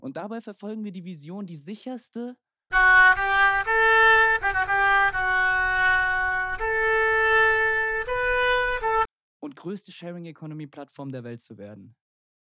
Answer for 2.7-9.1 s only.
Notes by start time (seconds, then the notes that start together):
2.72 F#4
3.15 G4
3.66 A4
4.41 G4
4.53 F#4
4.67 G4
5.12 F#4
6.59 A4
8.07 B4
8.81 A4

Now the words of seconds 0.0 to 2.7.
Und dabei verfolgen wir die Vision, die sicherste